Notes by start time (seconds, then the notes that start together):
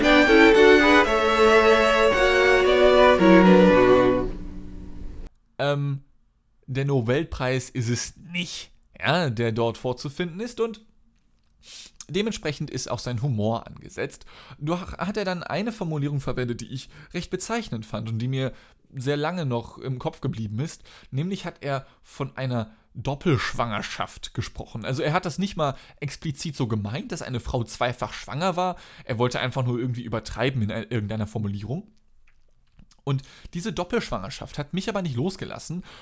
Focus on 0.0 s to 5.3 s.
0.00 B3 D4 D5 G5
0.26 C#4 E4 A4
0.54 D4 F#4 F#5
0.80 G#4 B4
1.04 A3 A4 C#5 E5
2.12 A#3 F#4 F#5
2.64 B3 D5
2.96 B4
3.17 F#3 E4 A#4 C#5
3.44 D4 B4
3.70 B2 F#4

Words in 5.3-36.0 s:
ähm, der Nobelpreis ist es nicht, ja, der dort vorzufinden ist und dementsprechend ist auch sein Humor angesetzt. Doch hat er dann eine Formulierung verwendet, die ich recht bezeichnend fand und die mir sehr lange noch im Kopf geblieben ist. Nämlich hat er von einer Doppelschwangerschaft gesprochen. Also er hat das nicht mal explizit so gemeint, dass eine Frau zweifach schwanger war. Er wollte einfach nur irgendwie übertreiben in irgendeiner Formulierung. Und diese Doppelschwangerschaft hat mich aber nicht losgelassen